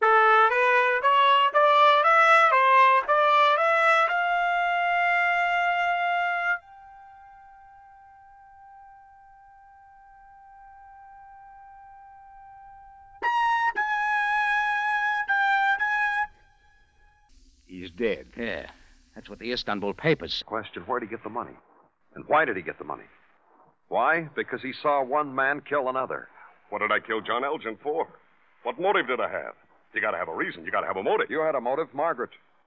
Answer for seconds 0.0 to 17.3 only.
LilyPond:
\new Staff \with { instrumentName = "trumpet" } { \time 4/4 \tempo 4 = 118 a'4 b'4 cis''4 d''4 | e''4 c''4 d''4 e''4 | f''1~ | f''4 g''2.~ |
g''1~ | g''1~ | g''2 ais''4 gis''4~ | gis''2 g''4 gis''4 | }